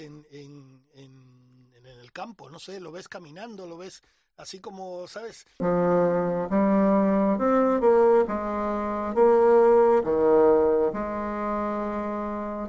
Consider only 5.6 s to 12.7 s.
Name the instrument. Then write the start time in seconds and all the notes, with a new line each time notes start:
bassoon
5.60 F3
6.49 G3
7.38 C4
7.80 A#3
8.28 G#3
9.14 A#3
10.04 D#3
10.93 G#3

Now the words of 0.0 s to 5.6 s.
en, en, en, en el campo, no sé, lo ves caminando, lo ves así como, ¿sabes?